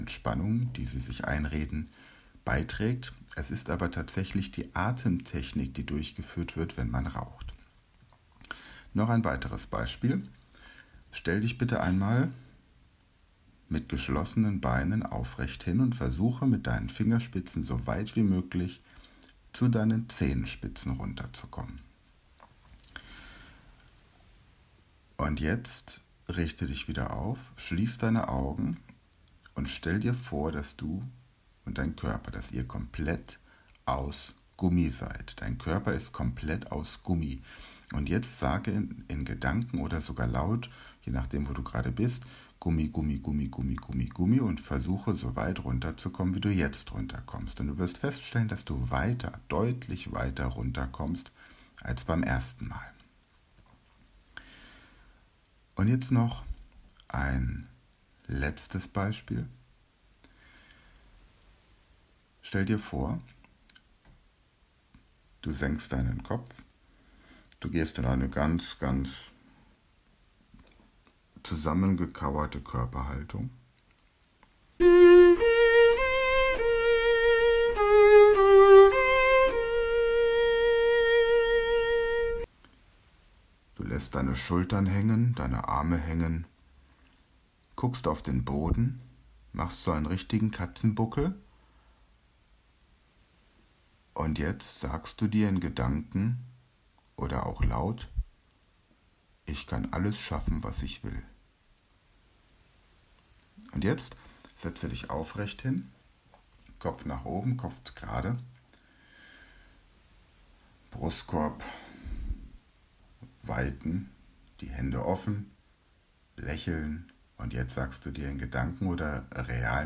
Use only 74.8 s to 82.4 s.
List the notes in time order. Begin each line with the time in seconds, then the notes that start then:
74.80 F4
75.39 A#4
75.97 C5
76.58 A#4
77.76 G#4
78.35 G4
78.91 C5
79.51 A#4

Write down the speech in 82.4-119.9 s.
Du lässt deine Schultern hängen, deine Arme hängen guckst auf den Boden, machst so einen richtigen Katzenbuckel und jetzt sagst du dir in Gedanken oder auch laut, ich kann alles schaffen, was ich will. Und jetzt setze dich aufrecht hin, Kopf nach oben, Kopf gerade, Brustkorb weiten, die Hände offen, lächeln und jetzt sagst du dir in Gedanken oder real